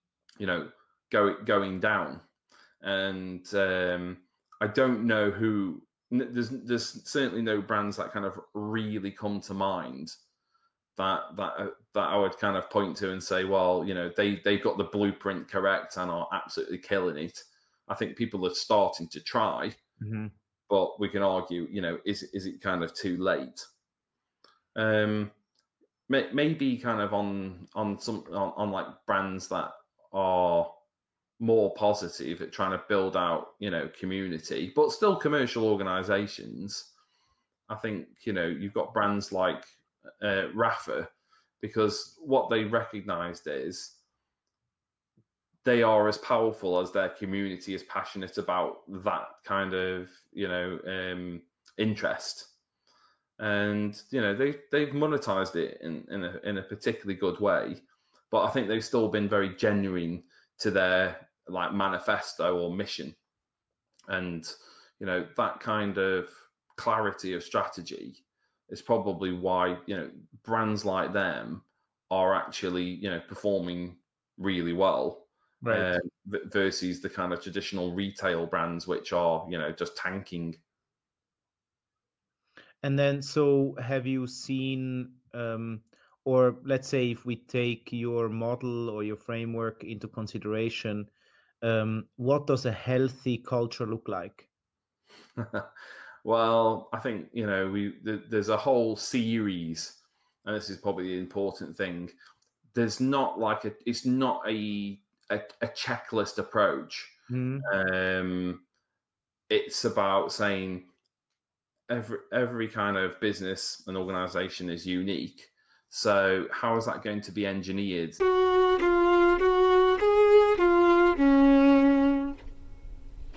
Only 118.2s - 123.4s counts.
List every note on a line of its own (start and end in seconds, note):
118.20 118.79 F#4
118.80 119.39 F4
119.39 119.98 F#4
120.00 120.58 G#4
120.58 121.16 F4
121.16 122.33 C#4